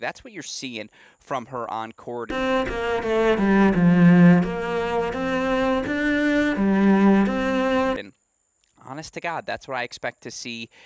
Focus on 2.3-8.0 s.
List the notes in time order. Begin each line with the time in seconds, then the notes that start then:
2.30 C4
2.68 A#3
3.03 A3
3.37 G3
3.74 F3
4.43 A#3
5.13 C4
5.86 D4
6.56 G3
7.26 C4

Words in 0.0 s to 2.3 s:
That's what you're seeing from her on court.